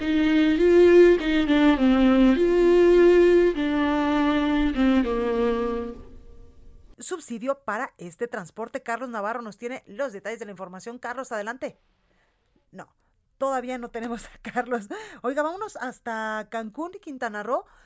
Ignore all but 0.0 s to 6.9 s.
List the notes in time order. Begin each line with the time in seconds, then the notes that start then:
0.00 D#4
0.58 F4
1.20 D#4
1.47 D4
1.77 C4
2.35 F4
3.55 D4
4.74 C4
5.04 A#3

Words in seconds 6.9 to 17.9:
subsidio para este transporte. Carlos Navarro nos tiene los detalles de la información. Carlos, adelante. No, todavía no tenemos a Carlos. Oiga, vámonos hasta Cancún y Quintana Roo